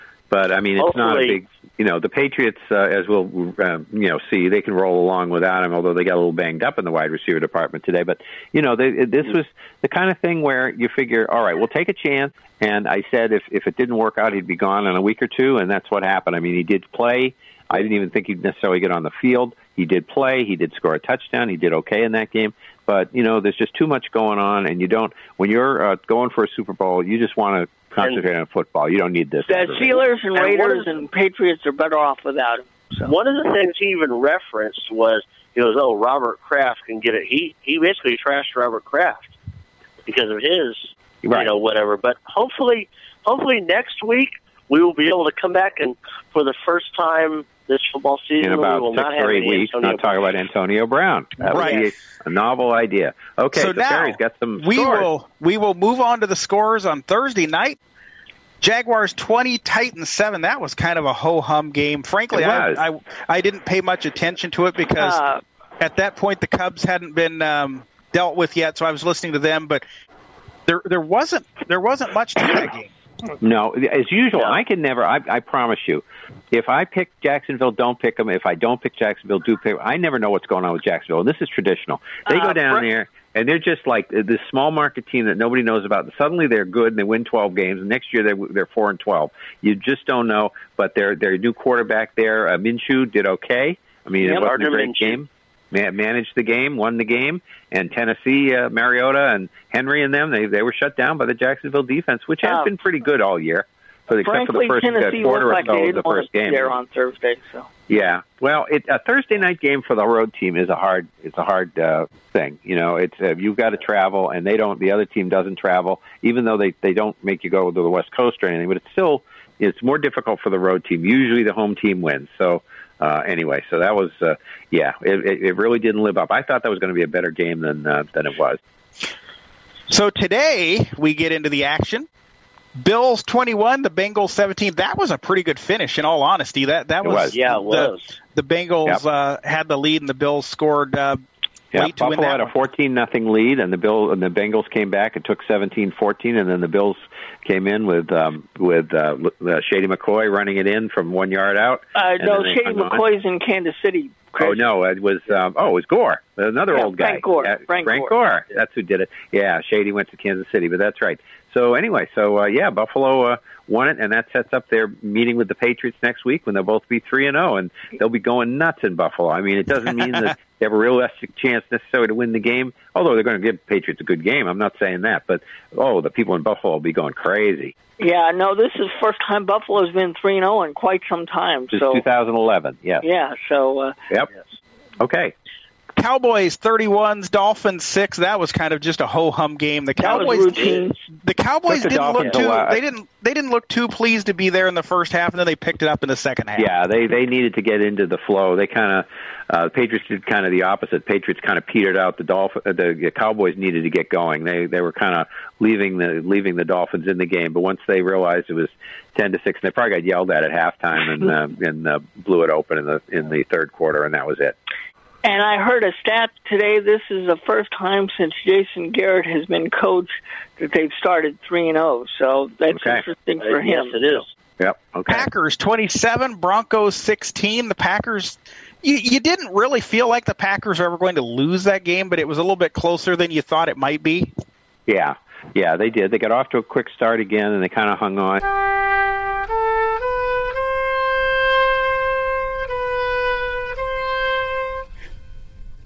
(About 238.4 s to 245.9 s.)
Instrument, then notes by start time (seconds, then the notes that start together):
oboe
238.40 G4
239.48 A4
240.00 B4
240.54 C5
242.68 B4
243.76 C5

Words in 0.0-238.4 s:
But I mean, it's not a big. You know, the Patriots, uh, as we'll uh, you know see, they can roll along without him. Although they got a little banged up in the wide receiver department today, but you know, they, this was the kind of thing where you figure, all right, we'll take a chance. And I said, if if it didn't work out, he'd be gone in a week or two, and that's what happened. I mean, he did play. I didn't even think he'd necessarily get on the field. He did play. He did score a touchdown. He did okay in that game. But you know, there's just too much going on, and you don't. When you're uh, going for a Super Bowl, you just want to concentrate on football. You don't need this. the aggravation. Steelers and And what Raiders is- and Patriots are better off without him. So. One of the things he even referenced was he goes, "Oh, Robert Kraft can get it." He he basically trashed Robert Kraft because of his, you know, whatever. But hopefully, hopefully next week we will be able to come back and for the first time this football season, in about we will six not or eight weeks, Antonio not talk about Antonio Brown. That Right. would be a novel idea. Okay, so the now Ferry's got some we scores. will we will move on to the scores on Thursday night. Jaguars twenty, Titans seven. That was kind of a ho hum game. Frankly, I. I I didn't pay much attention to it because Uh, at that point the Cubs hadn't been um, dealt with yet, so I was listening to them. But there there wasn't there wasn't much to that game. No, as usual, Yeah. I can never. I, I promise you, if I pick Jacksonville, don't pick them. If I don't pick Jacksonville, do pick. I never know what's going on with Jacksonville. And this is traditional. They go Uh, down Fre- there and they're just like this small market team that nobody knows about. Suddenly they're good and they win twelve games. And next year they're they're four and twelve. You just don't know. But their their new quarterback there, uh, Minshew, did okay. I mean, Yep, it wasn't a great Minshew. game. Ma- managed the game, won the game, and Tennessee, uh, Mariota and Henry and them, they they were shut down by the Jacksonville defense, which has Uh, been pretty good all year. For except for frankly, the first Tennessee quarter looked or like so they of the first game. there on Thursday. So Yeah, well, it, a Thursday night game for the road team is a hard it's a hard uh, thing. You know, it's uh, you've got to travel, and they don't. The other team doesn't travel, even though they they don't make you go to the West Coast or anything. But it's still it's more difficult for the road team. Usually, the home team wins. So. Uh, anyway, so that was, uh, yeah, it, it, it really didn't live up. I thought that was going to be a better game than uh, than it was. So today we get into the action. Bills 21, the Bengals 17. That was a pretty good finish, in all honesty. That that It was, was. Yeah, it the, was. the Bengals Yep. uh, had the lead, and the Bills scored uh, Yeah, late to win Buffalo that had a fourteen nothing lead, and the Bill and the Bengals came back and took 17-14, and then the Bills came in with um, with uh, uh, Shady McCoy running it in from one yard out. uh, no, Shady hung on. McCoy's in Kansas City. Chris. Oh no, it was um, oh it was Gore, another Yeah, old guy. Frank Gore. Yeah, Frank Gore. Gore. That's who did it. Yeah, Shady went to Kansas City, but that's right. So anyway, so uh, yeah, Buffalo uh, won it, and that sets up their meeting with the Patriots next week when they'll both be three and zero, and they'll be going nuts in Buffalo. I mean, it doesn't mean that they have a realistic chance necessarily to win the game, although they're going to give Patriots a good game. I'm not saying that, but oh, the people in Buffalo will be going crazy. Yeah, no, this is the first time Buffalo's been three and zero in quite some time. Since So 2011, yes. yeah, so uh, Yep. Okay. Cowboys 31s, Dolphins 6. That was kind of just a ho hum game. The Cowboys routine. the Cowboys the didn't look too they didn't they didn't look too pleased to be there in the first half and then they picked it up in the second half. Yeah, they they needed to get into the flow. They kind of uh, the Patriots did kind of the opposite. Patriots kind of petered out. The Dolphin, uh, the Cowboys needed to get going. They they were kind of leaving the leaving the Dolphins in the game. But once they realized it was ten to six, and they probably got yelled at at halftime and uh, and uh, blew it open in the in the third quarter, and that was it. And I heard a stat today. This is the first time since Jason Garrett has been coach that they've started three and zero. So that's Okay. interesting Uh, for him. Yes, it is. Yep. Okay. Packers 27, Broncos 16. The Packers you, you didn't really feel like the Packers were ever going to lose that game, but it was a little bit closer than you thought it might be. Yeah, yeah, they did. They got off to a quick start again, and they kind of hung on.